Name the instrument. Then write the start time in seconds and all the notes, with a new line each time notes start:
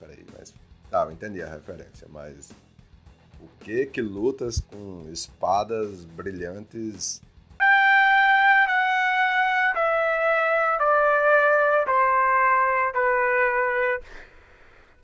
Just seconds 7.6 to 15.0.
trumpet
7.60 G5
8.67 F#5
9.74 E5
10.79 D5
11.87 C5
12.94 B4